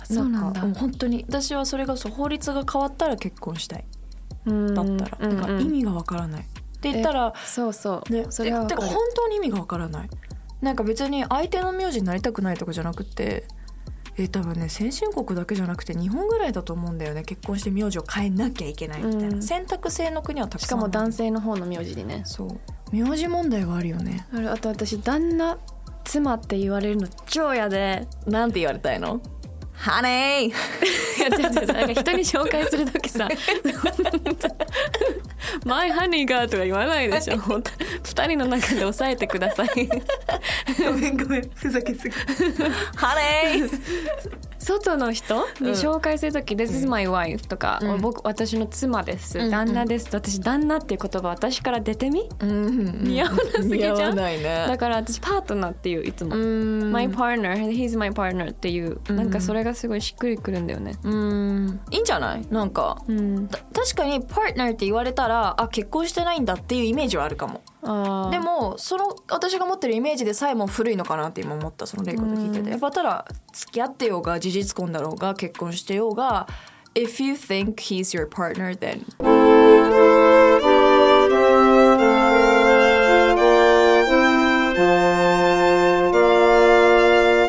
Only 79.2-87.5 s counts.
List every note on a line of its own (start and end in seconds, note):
79.20 80.59 A3
79.20 79.89 C4
79.20 79.92 E4
79.20 79.91 A4
79.91 80.59 E4
79.91 80.62 A4
79.91 80.59 C5
80.59 81.29 B3
80.59 81.27 D4
80.59 81.97 G4
80.59 81.27 D5
81.27 82.99 C4
81.27 81.98 C4
81.27 81.98 E5
81.97 83.37 A3
81.97 82.31 A4
81.97 83.36 F5
82.31 82.65 A#4
82.65 83.34 C5
83.03 84.03 F4
83.35 84.07 A#3
83.35 84.04 D5
83.35 84.73 G5
84.03 84.76 C4
84.03 84.72 E4
84.03 86.12 C5
84.72 86.11 F3
84.72 87.48 F4
84.72 86.12 A5
86.11 87.48 A#3
86.11 87.48 D5
86.11 87.48 F5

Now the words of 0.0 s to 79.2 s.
そうなんだ。本当に。私はそれがそう法律が変わったら結婚したい。だったら。だから意味がわからない。って言ったらそうそう、ね、それは本当に意味がわからない。なんか別に相手の名字になりたくないとかじゃなくてえ多分ね先進国だけじゃなくて日本ぐらいだと思うんだよね。結婚して名字を変えなきゃいけないみたいな、うん、選択制の国はたくさんしかも男性の方の名字でね。そう名字問題はあるよね。あと私旦那妻って言われるの超嫌でなんて言われたいの？ハネー。いや違う違うなんか人に紹介する時さ「マイハニーが」とか言わないでしょ。二人の中で抑えてください。ごめんごめん。ふざけすぎ。ハネー 外の人に紹介する時「This is my wife」とか、うん、僕私の妻です」うん、旦那です」私旦那っていう言葉私から出てみ、うん、似合わなすぎじゃん、ね、だから私パートナーっていういつも「my partner he's my partner」っていう。なんかそれがすごいしっくりくるんだよね。うん。いいんじゃない？なんか、うん、確かにパートナーって言われたらあ結婚してないんだっていうイメージはあるかもでもその私が持ってるイメージでさえも古いのかなって今思ったそのレイコと聞いてて。やっぱただ付き合ってようが事実婚だろうが結婚してようが If you think he's your partner then